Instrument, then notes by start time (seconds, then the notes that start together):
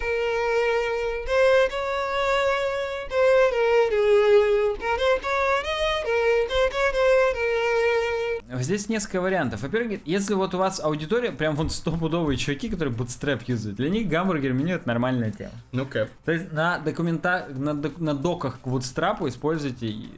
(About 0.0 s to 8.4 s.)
violin
0.00 A#4
1.26 C5
1.69 C#5
3.10 C5
3.51 A#4
3.90 G#4
4.80 A#4
4.97 C5
5.22 C#5
5.63 D#5
6.04 A#4
6.49 C5
6.71 C#5
6.92 C5
7.33 A#4